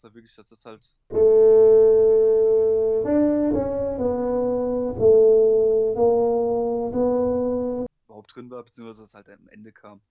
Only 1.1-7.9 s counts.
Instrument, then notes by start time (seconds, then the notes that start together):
tuba
1.12 A3
3.04 D4
3.53 C#4
3.98 B3
4.98 A3
5.95 A#3
6.92 B3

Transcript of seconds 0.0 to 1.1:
da wirklich, dass das halt